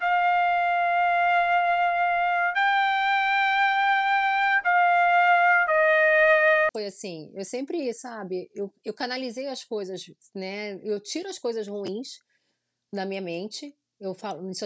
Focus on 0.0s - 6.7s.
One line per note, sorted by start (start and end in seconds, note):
0.00 2.54 F5
2.54 4.61 G5
4.64 5.67 F5
5.67 6.69 D#5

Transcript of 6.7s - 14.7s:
foi assim. Eu sempre, sabe, eu, eu canalizei as coisas, né? Eu tiro as coisas ruins da minha mente. Eu falo, isso